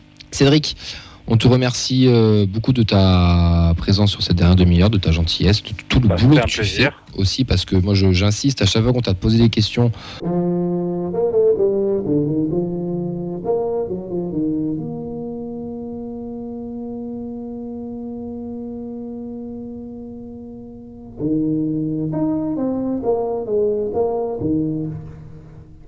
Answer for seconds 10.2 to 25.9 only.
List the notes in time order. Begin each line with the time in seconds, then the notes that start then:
10.22 F3
11.13 A#3
11.32 A3
11.57 G3
12.05 D3
12.26 D#3
12.51 F3
13.44 A#3
13.88 F#3
14.10 F3
14.32 D#3
14.77 A#3
21.20 D#3
22.12 D#4
22.56 C4
23.03 A#3
23.45 G#3
23.93 A#3
24.40 D#3